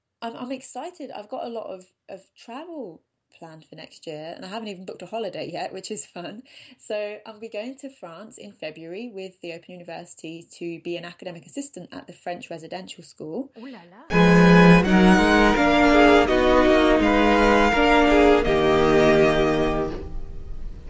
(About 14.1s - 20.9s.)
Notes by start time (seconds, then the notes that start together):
14.10 F3 G#3 B4 G#5
14.83 F#3 D#4 A#4 F#5
15.17 G#3
15.55 A#3 D4 F5
15.92 G#4
16.26 B3 D#4 F#4 D#5
16.65 A#3
16.99 G#3 B4 F5
17.70 A#3 D4 A#4
18.09 G#4
18.43 D#3 A#3 G4 D#5